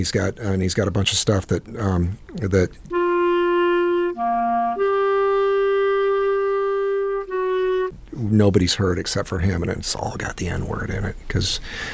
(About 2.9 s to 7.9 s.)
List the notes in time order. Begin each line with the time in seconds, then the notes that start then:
2.90 F4
4.14 A#3
4.76 G4
7.27 F#4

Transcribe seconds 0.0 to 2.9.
He's got and he's got a bunch of stuff that um, that